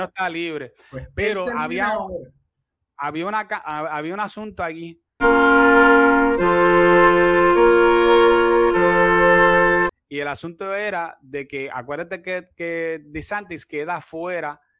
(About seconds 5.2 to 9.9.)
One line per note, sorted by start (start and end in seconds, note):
5.20 6.39 A#3
5.20 6.36 C#4
5.20 6.37 F4
5.20 6.37 A#4
6.36 7.54 F3
6.36 9.89 F4
6.36 7.55 A4
6.36 7.55 C5
7.54 8.72 A#3
7.54 8.72 A#4
7.54 8.72 C#5
8.72 9.89 F3
8.72 9.89 A4
8.72 9.89 C5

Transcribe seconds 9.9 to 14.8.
y el asunto era de que, acuérdate que, que DeSantis queda fuera